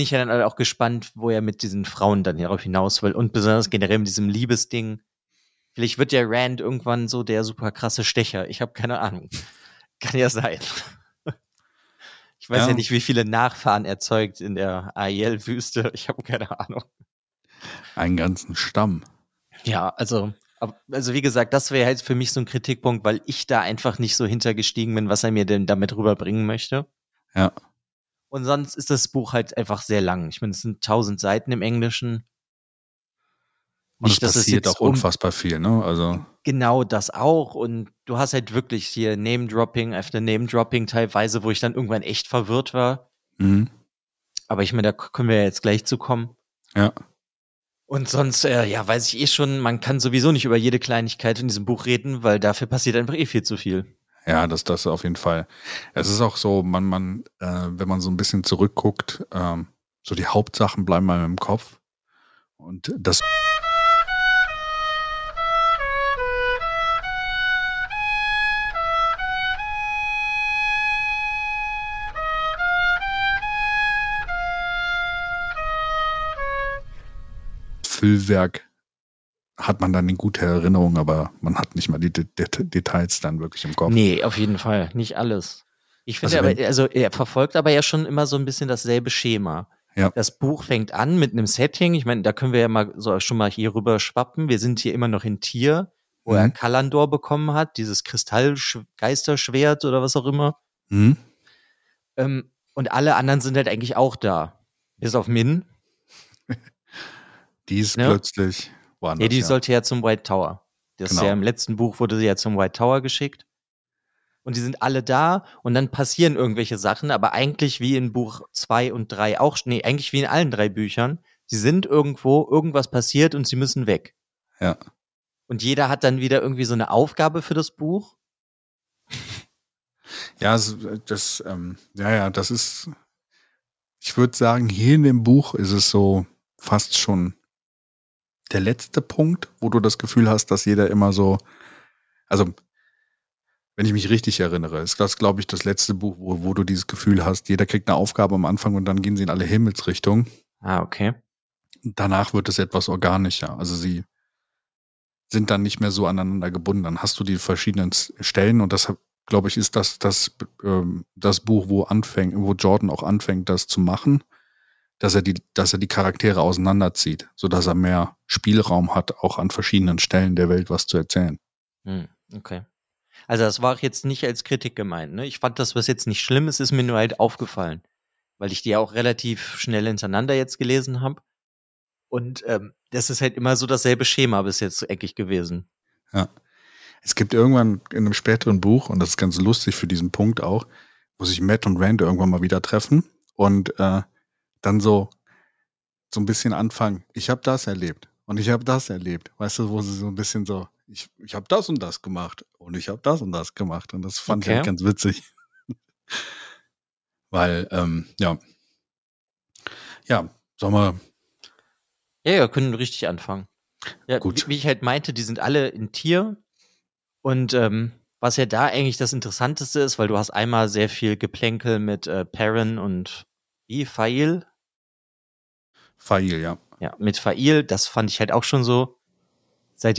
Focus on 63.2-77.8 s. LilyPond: \new Staff \with { instrumentName = "oboe" } { \time 4/4 \tempo 4 = 141 dis''4 e''4 fis''4 dis''4~ | dis''4 e''4 cis''4 b'4 | e''4 fis''2 gis''4~ | gis''4 e''4 fis''4 gis''4~ |
gis''1~ | gis''4 dis''4 f''4 g''4 | gis''2 f''2~ | f''4 dis''2 cis''4 | }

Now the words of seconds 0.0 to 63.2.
ich ja dann halt auch gespannt, wo er mit diesen Frauen dann hierauf hinaus will. Und besonders generell mit diesem Liebesding. Vielleicht wird der Rand irgendwann so der super krasse Stecher. Ich habe keine Ahnung. Kann ja sein. Ich weiß ja. Ja. nicht, wie viele Nachfahren erzeugt in der Aiel-Wüste. Ich habe keine Ahnung. Einen ganzen Stamm. Ja, also, also wie gesagt, das wäre halt für mich so ein Kritikpunkt, weil ich da einfach nicht so hintergestiegen bin, was er mir denn damit rüberbringen möchte. Ja. Und sonst ist das Buch halt einfach sehr lang. Ich meine, es sind tausend Seiten im Englischen. Und Nicht, es dass es passiert jetzt auch um- unfassbar viel, ne? Also, Genau das auch. Und du hast halt wirklich hier Name-Dropping after Name-Dropping teilweise, wo ich dann irgendwann echt verwirrt war. mhm. Aber ich meine, da können wir ja jetzt gleich zu kommen. ja. Und sonst, äh, ja, weiß ich eh schon, man kann sowieso nicht über jede Kleinigkeit in diesem Buch reden, weil dafür passiert einfach eh viel zu viel. Ja, das, das auf jeden Fall. Es ist auch so, man, man, äh, wenn man so ein bisschen zurückguckt, ähm, so die Hauptsachen bleiben mal im Kopf. Und das